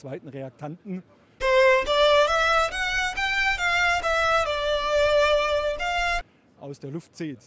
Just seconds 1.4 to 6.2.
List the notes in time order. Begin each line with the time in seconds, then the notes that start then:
1.40 C5
1.86 D5
2.27 E5
2.71 F#5
3.16 G5
3.58 F5
4.02 E5
4.45 D5
5.79 F5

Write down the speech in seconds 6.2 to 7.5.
aus der Luft zieht.